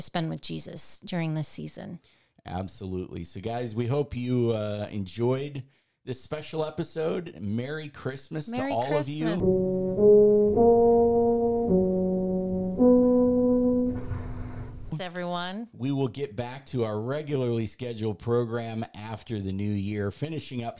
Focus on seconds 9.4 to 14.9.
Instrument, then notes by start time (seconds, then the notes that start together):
tuba
9.40 F#3
9.97 G#3
10.55 A#3
11.67 F#3
12.78 B3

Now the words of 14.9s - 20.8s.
of you. everyone. We will get back to our regularly scheduled program after the new year, finishing up